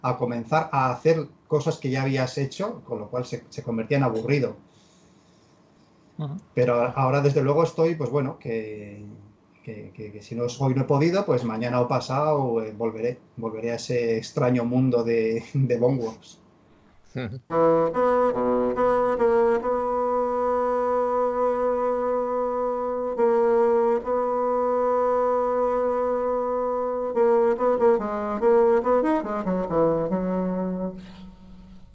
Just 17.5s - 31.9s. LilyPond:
\new Staff \with { instrumentName = "bassoon" } { \time 4/4 \tempo 4 = 143 e4 b4 b,4 b4 | ais4 b2.~ | b1~ | b4. ais2 b8~ |
b1~ | b2. ais4 | b8 ais8 gis4 ais4 b8 dis'8 | gis8 fis8 e4 fis2 | }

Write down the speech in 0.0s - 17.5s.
comenzar a hacer cosas que ya habías hecho, con lo cual se, convertía en aburrido. Pero ahora desde luego estoy, pues bueno, que que, si no hoy no he podido, pues mañana o pasado eh, volveré, volveré a ese extraño mundo de, de Wars.